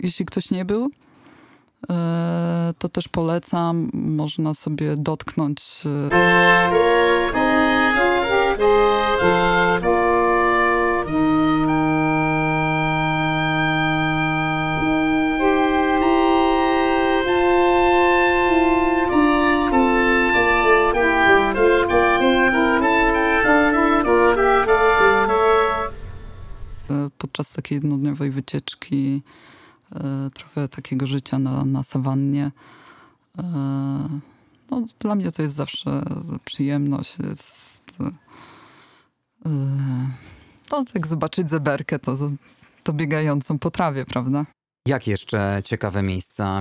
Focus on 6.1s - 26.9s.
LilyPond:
<<
  \new Staff \with { instrumentName = "oboe" } { \time 4/4 \tempo 4 = 97 c''4 cis''4 dis''4 f''4 | dis''4 f''4 d''2 | dis''4 g''2.~ | g''1 |
ais''2 a''2~ | a''4 ais''4 a''2 | g''4 f''8 g''4. a''8 g''8 | f''8 e''8 d''8 e''8 f''4 e''4 | }
  \new Staff \with { instrumentName = "oboe" } { \time 4/4 a'4 ais'4 gis'4. ais'8 | c''2 ais'2~ | ais'1~ | ais'2. c''4~ |
c''1~ | c''4 d''4 a'4 d''4 | g'4 c''8 d''8 c''8 ais'8 a'4~ | a'4 ais'8 g'8 d''4 cis''4 | }
  \new Staff \with { instrumentName = "saxophone" } { \time 4/4 f'2 dis'4 f'8 g'8 | gis'4 a'4 f'2 | dis'1~ | dis'2. g'4~ |
g'2 f'2~ | f'1 | e'4 f'4. e'4. | d'8 e'8 f'8 g'8 a'2 | }
  \new Staff \with { instrumentName = "tuba" } { \time 4/4 f4 ais4 c'4 cis'4 | gis4 f4 ais2 | dis1~ | dis2 dis'2 |
e'2 f'2 | e'4 d'4 c'4 ais8 a8 | ais8 g8 a8 ais8 c'4 cis'4 | d'4 ais4 a8 g8 a4 | }
>>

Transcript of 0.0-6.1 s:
jeśli ktoś nie był, E, to też polecam. Można sobie dotknąć